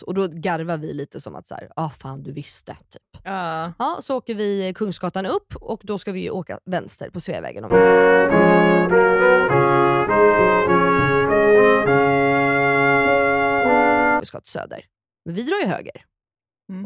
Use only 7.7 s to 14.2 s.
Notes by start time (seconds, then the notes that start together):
7.70 F#3 A#3 C#4 F#4
8.29 F3 G#3 C#5
8.89 F#3 A#3 F#4 A#4
9.18 B3
9.49 C#3 C#4 F4 G#4
10.06 G#3 D#4 G#4 C5
10.38 F#3
10.65 F3 C#4 C#5
10.97 C#3
11.28 G#3 D#5
11.56 C4
11.85 C#3 C#4 F5
13.04 C#4
13.63 B3 D4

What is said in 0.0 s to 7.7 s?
Och då garvar vi lite som att, så här, ah, fan du visste. Typ. Ja. Ja, så åker vi Kungsgatan upp och då ska vi åka vänster på Sveavägen om